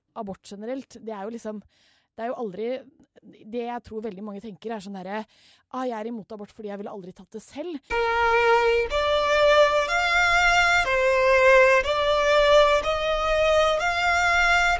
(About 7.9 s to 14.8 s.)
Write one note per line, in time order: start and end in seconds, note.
7.90 8.87 A#4
8.90 9.88 D5
9.88 10.84 F5
10.84 11.83 C5
11.83 12.81 D5
12.83 13.79 D#5
13.79 14.78 F5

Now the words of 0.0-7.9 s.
abort generelt, det er jo liksom det er jo aldri Det jeg tror veldig mange tenker, er sånn derre ah, 'Jeg er imot abort fordi jeg ville aldri tatt det selv'.